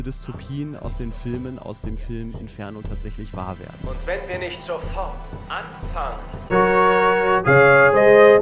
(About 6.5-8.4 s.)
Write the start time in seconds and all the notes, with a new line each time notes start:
6.50 F#3 F#4 A#4 C#5
7.44 C#3 G#4 C#5 F5
7.92 G#3 C5 D#5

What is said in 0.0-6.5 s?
Dystopien aus den Filmen, aus dem Film Inferno tatsächlich wahr werden. Und wenn wir nicht sofort anfangen,